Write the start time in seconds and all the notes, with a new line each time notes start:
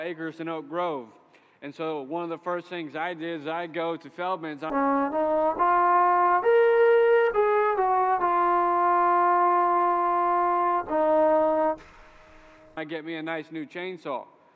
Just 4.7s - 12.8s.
4.70 C#4
5.11 D#4
5.57 F4
6.42 A#4
7.33 G#4
7.76 F#4
8.20 F4
10.88 D#4